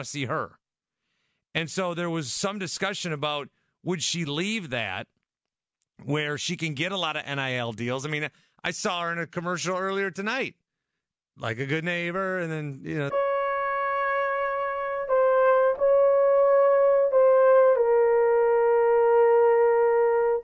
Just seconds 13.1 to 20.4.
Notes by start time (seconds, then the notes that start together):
13.10 C#5
15.08 C5
15.78 C#5
17.11 C5
17.75 A#4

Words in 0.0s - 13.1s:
to see her and so there was some discussion about would she leave that where she can get a lot of NIL deals. I mean, I saw her in a commercial earlier tonight, like a good neighbor, and then, you know,